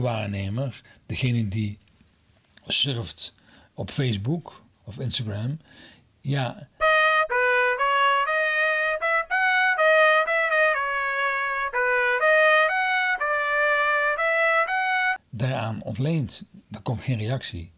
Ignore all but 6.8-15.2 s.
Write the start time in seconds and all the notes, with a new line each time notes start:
6.80 D#5
7.29 B4
7.78 C#5
8.26 D#5
9.01 E5
9.29 F#5
9.77 D#5
10.26 E5
10.50 D#5
10.74 C#5
11.73 B4
12.20 D#5
12.68 F#5
13.19 D5
14.17 E5
14.67 F#5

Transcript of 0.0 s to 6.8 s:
waarnemer, degene die surft op Facebook of Instagram, ja,